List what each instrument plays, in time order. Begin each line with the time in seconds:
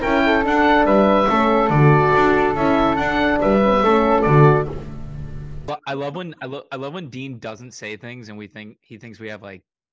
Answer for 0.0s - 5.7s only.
0.00 double bass C#4, horn E4, flute A#4, oboe G5
0.25 flute A4
0.43 horn D4, double bass D4, oboe F#5
0.85 double bass G3, flute B4, oboe E5
1.28 double bass A3, horn C#4, flute A4
1.69 double bass D3, oboe D5
1.76 horn F#4
2.15 double bass D4
2.54 double bass C#4, horn E4, oboe E5
2.96 double bass D4, horn D4, oboe F#5
3.41 double bass G3, flute B4, oboe E5
3.63 horn C#4
3.72 horn B3
3.83 double bass A3, horn C#4, flute A4
4.22 double bass D3, horn F#4, oboe D5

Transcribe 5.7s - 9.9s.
I Addison? love I love when I love I love when Dean doesn't say things and we think he thinks we have like